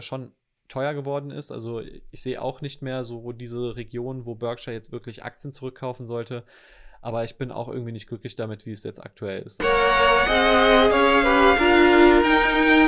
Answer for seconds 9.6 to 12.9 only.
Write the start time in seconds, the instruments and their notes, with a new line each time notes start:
9.60 cello A#3, viola A#4, violin C#5 F#5
10.26 cello C4, viola G#4, violin D#5
10.90 cello C#4, violin C#5 F5
11.23 viola G4, violin B4
11.57 cello D4, viola F4, violin A#4
12.22 cello D#4, viola D#4, violin G5